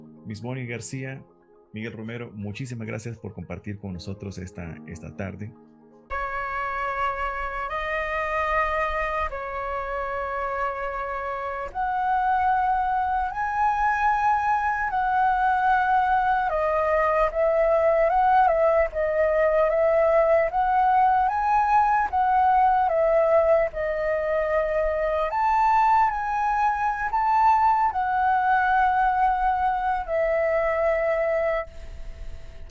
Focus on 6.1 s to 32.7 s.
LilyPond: \new Staff \with { instrumentName = "flute" } { \time 4/4 \tempo 4 = 75 cis''2 dis''2 | cis''2. fis''4~ | fis''4 gis''2 fis''4~ | fis''4 dis''4 e''4 fis''8 e''8 |
dis''4 e''4 fis''4 gis''4 | fis''4 e''4 dis''2 | a''4 gis''4~ gis''16 a''4 fis''8.~ | fis''2 e''2 | }